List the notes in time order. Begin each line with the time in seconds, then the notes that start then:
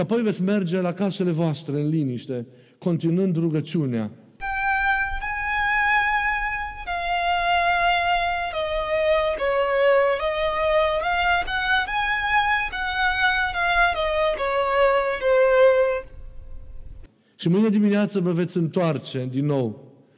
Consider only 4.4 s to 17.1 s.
4.40 G5
5.20 G#5
6.86 F5
8.52 D#5
9.38 C#5
10.19 D#5
11.02 F5
11.46 F#5
11.87 G#5
12.72 F#5
13.53 F5
13.94 D#5
14.37 C#5
15.20 C5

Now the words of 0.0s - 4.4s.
apoi veți merge la casele voastre în liniște, continuând rugăciunea.